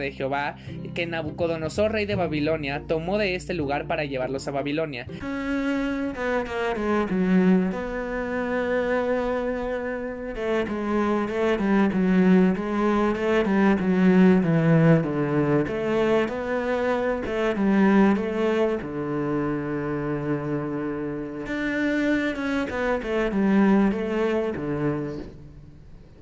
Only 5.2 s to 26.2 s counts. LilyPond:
\new Staff \with { instrumentName = "cello" } { \time 4/4 \tempo 4 = 96 cis'4. b8 ais8 gis8 fis4 | b1~ | b16 a8 gis4 a8 g8 fis4 gis16~ | gis8. a8 g8 fis4 e4 d16~ |
d8. a4 b4. a8 g16~ | g8. a4 d2~ d16~ | d2 d'4. cis'8 | b8 a8 g4 a4 d4 | }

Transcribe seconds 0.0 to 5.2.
de Jehová, que Nabucodonosor, rey de Babilonia, tomó de este lugar para llevarlos a Babilonia.